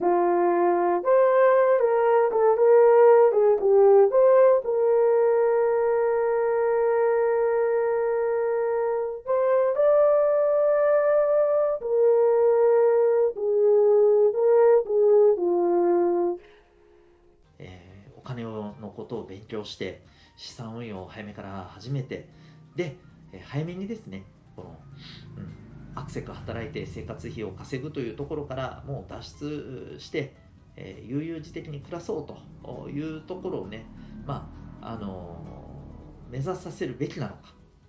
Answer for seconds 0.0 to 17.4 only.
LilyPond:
\new Staff \with { instrumentName = "horn" } { \time 4/4 \tempo 4 = 117 f'2 c''4. ais'8~ | ais'8 a'8 ais'4. gis'8 g'4 | c''4 ais'2.~ | ais'1~ |
ais'2 c''4 d''4~ | d''2. ais'4~ | ais'2 gis'2 | ais'4 gis'4 f'2 | }